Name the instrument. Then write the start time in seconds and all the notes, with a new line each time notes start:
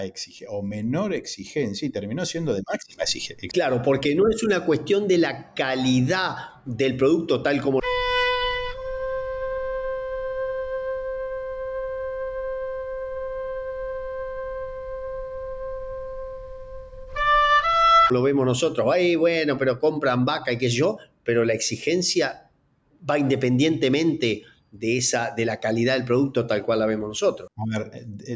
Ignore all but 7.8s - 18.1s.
oboe
7.82 B4
8.74 C5
17.15 D5
17.63 E5